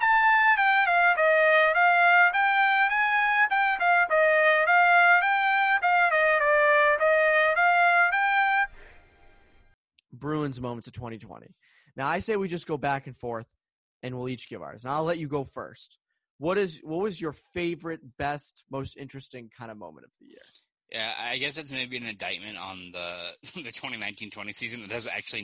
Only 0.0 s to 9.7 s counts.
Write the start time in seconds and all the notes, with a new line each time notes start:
0.00 A5
0.57 G5
0.86 F5
1.16 D#5
1.74 F5
2.33 G5
2.89 G#5
3.50 G5
3.79 F5
4.09 D#5
4.66 F5
5.21 G5
5.82 F5
6.10 D#5
6.39 D5
6.99 D#5
7.55 F5
8.11 G5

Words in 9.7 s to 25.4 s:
Bruins moments of 2020. Now I say we just go back and forth and we'll each give ours. And I'll let you go first. What is what was your favorite, best, most interesting kind of moment of the year? Yeah, I guess it's maybe an indictment on the the 2019-20 season that has actually